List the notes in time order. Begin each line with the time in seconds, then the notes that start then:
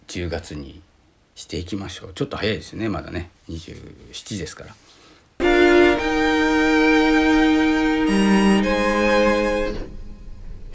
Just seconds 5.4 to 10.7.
5.40 D4 F4 A#4 F5
5.96 D#4 G5
8.06 G3 A#5
8.62 G#3 C5 G#5